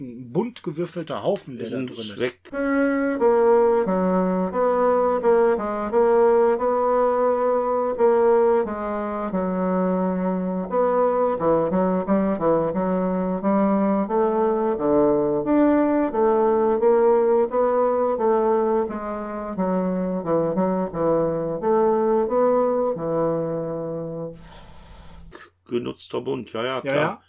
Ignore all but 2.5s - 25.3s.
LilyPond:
\new Staff \with { instrumentName = "bassoon" } { \time 4/4 \tempo 4 = 88 cis'4 ais4 fis4 b4 | ais8 gis8 ais4 b2 | ais4 gis4 fis2 | b4 e8 fis8 g8 e8 fis4 |
g4 a4 d4 d'4 | a4 ais4 b4 a4 | gis4 fis4 e8 fis8 e4 | a4 b4 e2 | }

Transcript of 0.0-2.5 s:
Ein bunt gewürfelter Haufen, der da drin ist.